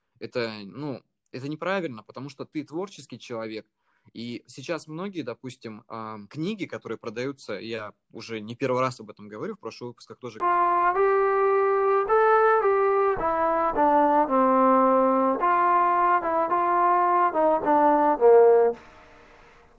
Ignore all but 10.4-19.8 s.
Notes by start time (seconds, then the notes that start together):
10.40 F4
10.94 G4
12.08 A4
12.61 G4
13.19 E4
13.75 D4
14.28 C4
15.40 F4
16.22 E4
16.49 F4
17.33 D#4
17.64 D4
18.18 A#3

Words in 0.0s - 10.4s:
Это, ну, это неправильно, потому что ты творческий человек, и сейчас многие, допустим, книги, которые продаются, я уже не первый раз об этом говорю, в прошлых выпусках тоже